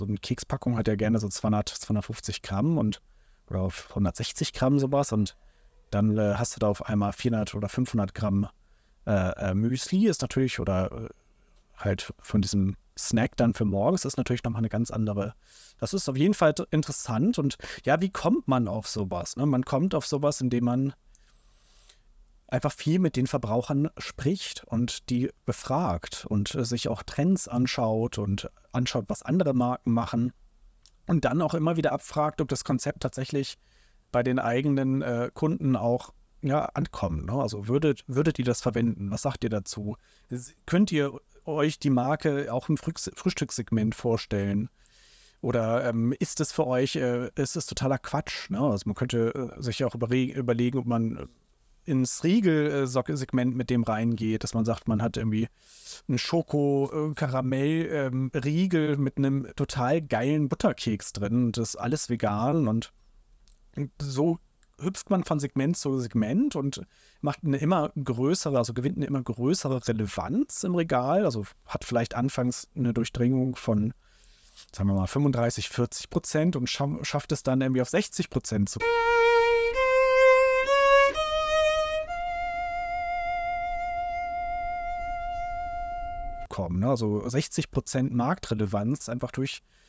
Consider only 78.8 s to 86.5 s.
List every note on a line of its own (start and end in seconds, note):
78.80 79.73 A#4
79.74 80.65 C5
80.65 81.12 C#5
81.14 82.07 D#5
82.07 86.46 F5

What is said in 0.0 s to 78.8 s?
So eine Kekspackung hat ja gerne so 200, 250 Gramm und oder auf 160 Gramm sowas und dann äh, hast du da auf einmal 400 oder 500 Gramm äh, äh, Müsli ist natürlich oder äh, halt von diesem Snack dann für morgens ist natürlich nochmal eine ganz andere. Das ist auf jeden Fall interessant und ja, wie kommt man auf sowas? Ne? Man kommt auf sowas, indem man einfach viel mit den Verbrauchern spricht und die befragt und sich auch Trends anschaut und anschaut, was andere Marken machen und dann auch immer wieder abfragt, ob das Konzept tatsächlich bei den eigenen äh, Kunden auch ja, ankommen? Ne? Also würdet, würdet ihr das verwenden? Was sagt ihr dazu? Könnt ihr euch die Marke auch im Frühstückssegment vorstellen? Oder ähm, ist es für euch, äh, ist es totaler Quatsch? Ne? Also man könnte äh, sich auch überlegen, ob man ins Riegel-Segment mit dem reingeht, dass man sagt, man hat irgendwie einen Schoko-Karamell-Riegel ähm, mit einem total geilen Butterkeks drin und das ist alles vegan und so hüpft man von Segment zu Segment und macht eine immer größere, also gewinnt eine immer größere Relevanz im Regal. Also hat vielleicht anfangs eine Durchdringung von, sagen wir mal, 35, 40 Prozent und schafft es dann irgendwie auf 60 Prozent zu